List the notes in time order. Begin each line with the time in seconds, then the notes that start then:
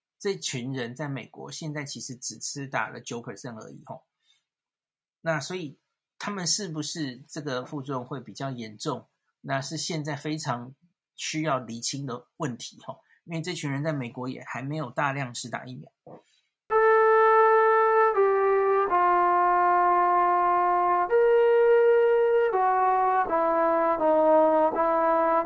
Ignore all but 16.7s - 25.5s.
16.70 A4
18.14 G4
18.90 F4
21.09 A#4
22.52 F#4
23.28 E4
23.99 D#4
24.74 E4